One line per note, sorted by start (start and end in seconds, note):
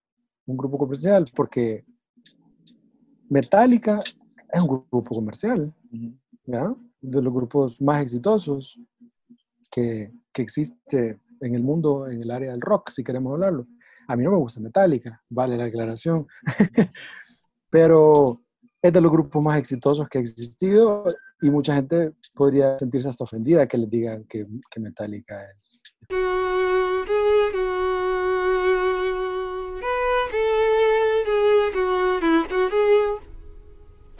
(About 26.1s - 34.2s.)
26.10 27.06 F#4
27.06 27.53 G#4
27.53 29.81 F#4
29.81 30.29 B4
30.31 31.25 A4
31.25 31.73 G#4
31.74 32.21 F#4
32.21 32.45 E4
32.50 32.70 F#4
32.70 33.18 G#4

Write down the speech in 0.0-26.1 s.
un grupo comercial? Porque Metallica es un grupo comercial, ¿ya? de los grupos más exitosos que, que, existe en el mundo, en el área del rock, si queremos hablarlo. A mí no me gusta Metallica, vale la aclaración, pero es de los grupos más exitosos que ha existido y mucha gente podría sentirse hasta ofendida que les digan que, que Metallica es, es,